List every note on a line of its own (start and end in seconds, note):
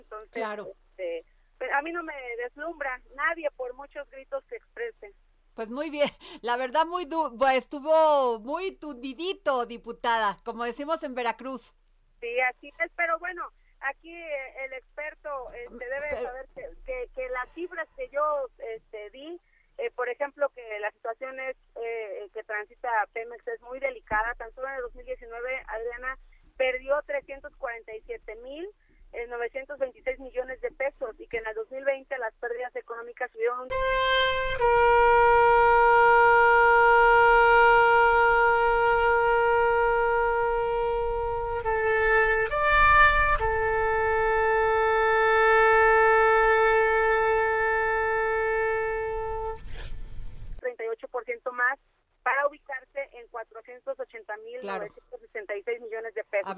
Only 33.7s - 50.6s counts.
33.70 34.58 C5
34.59 41.64 A#4
41.64 42.50 A4
42.50 43.38 D5
43.39 49.57 A4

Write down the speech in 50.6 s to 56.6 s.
38% más para ubicarse en 480 mil 966 millones de pesos.